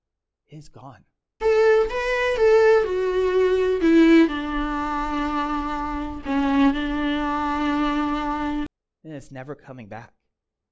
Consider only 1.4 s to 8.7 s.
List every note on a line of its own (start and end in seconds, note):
1.41 1.89 A4
1.89 2.37 B4
2.37 2.84 A4
2.84 3.80 F#4
3.81 4.28 E4
4.28 6.21 D4
6.25 6.73 C#4
6.73 8.66 D4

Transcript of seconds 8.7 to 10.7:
And it's never coming back.